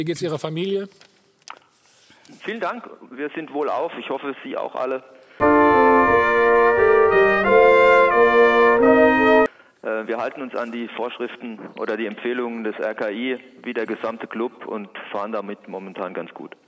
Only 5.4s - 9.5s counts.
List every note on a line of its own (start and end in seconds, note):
5.40 5.73 D4
5.40 6.76 F4
5.40 6.06 A4
5.40 7.10 D5
5.73 6.07 C4
6.06 6.77 A#3
6.06 7.42 A#4
6.76 7.11 A3
6.76 7.43 G4
7.10 7.46 G3
7.10 7.44 D#5
7.43 8.12 A3
7.43 8.79 F4
7.43 8.12 C5
7.43 8.10 F5
8.10 8.79 A#3
8.10 9.16 A#4
8.10 8.78 D5
8.79 9.46 C4
8.79 9.46 D#4
8.79 9.46 D#5
9.16 9.46 A4